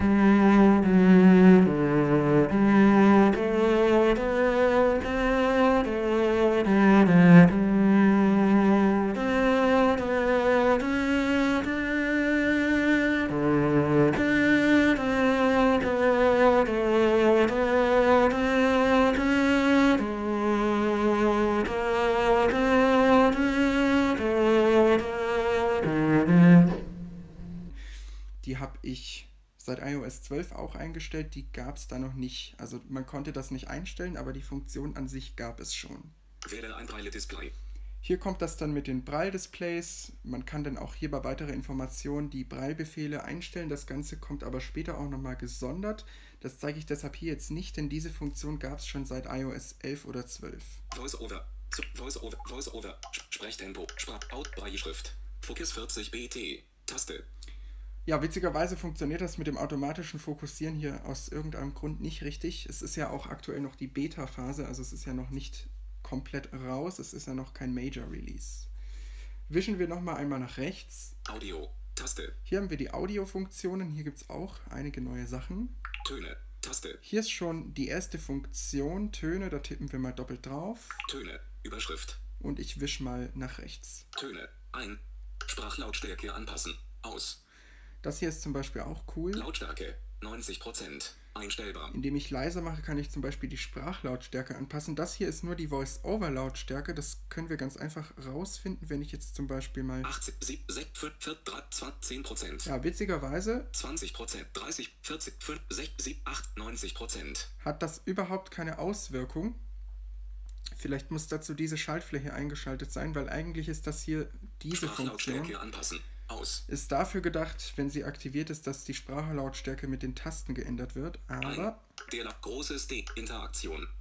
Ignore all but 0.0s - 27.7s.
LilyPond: \new Staff \with { instrumentName = "cello" } { \time 4/4 \tempo 4 = 72 g4 fis4 d4 g4 | a4 b4 c'4 a4 | g8 f8 g2 c'4 | b4 cis'4 d'2 |
d4 d'4 c'4 b4 | a4 b4 c'4 cis'4 | gis2 ais4 c'4 | cis'4 a4 ais4 dis8 f8 | }